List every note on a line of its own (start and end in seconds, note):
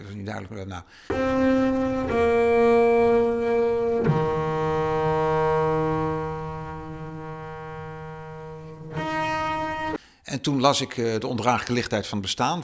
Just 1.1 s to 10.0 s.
1.10 2.08 C4
2.09 4.06 A#3
4.06 8.96 D#3
8.96 9.95 D#4